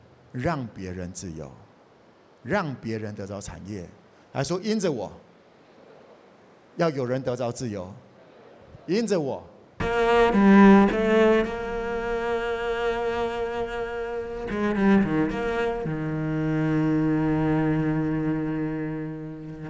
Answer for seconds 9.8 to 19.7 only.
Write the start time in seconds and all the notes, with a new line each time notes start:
9.80 A#3
10.33 G3
10.91 A3
11.44 A#3
14.50 G#3
14.75 G3
15.03 D#3
15.30 A#3
15.85 D#3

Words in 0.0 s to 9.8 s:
让别人自由，让别人得着产业。还说因着我，要有人得着自由，因着我。